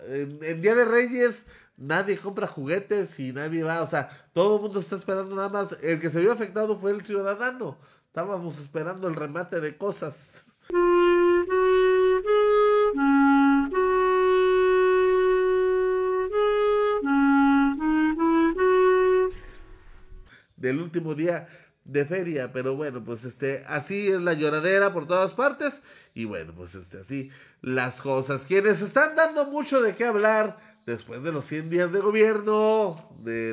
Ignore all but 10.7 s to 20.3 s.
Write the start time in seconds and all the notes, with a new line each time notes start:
10.70 F4
11.46 F#4
12.23 G#4
12.93 C#4
13.71 F#4
16.29 G#4
17.01 C#4
17.76 D#4
18.15 E4
18.55 F#4